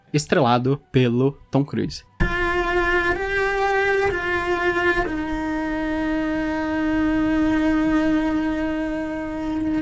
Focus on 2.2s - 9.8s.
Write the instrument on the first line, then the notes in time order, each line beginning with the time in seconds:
cello
2.20 F4
3.15 G4
4.10 F4
5.06 D#4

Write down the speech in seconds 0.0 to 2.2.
estrelado pelo Tom Cruise.